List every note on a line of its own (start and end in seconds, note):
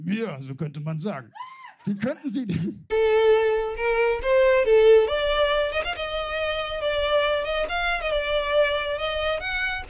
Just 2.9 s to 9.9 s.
2.90 3.75 A4
3.76 4.20 A#4
4.22 4.65 C5
4.65 5.07 A4
5.07 5.71 D5
5.71 5.82 D#5
5.84 5.95 F5
5.96 6.81 D#5
6.81 7.44 D5
7.44 7.66 D#5
7.68 8.01 F5
8.01 8.11 D#5
8.11 8.98 D5
8.98 9.39 D#5
9.39 9.83 F#5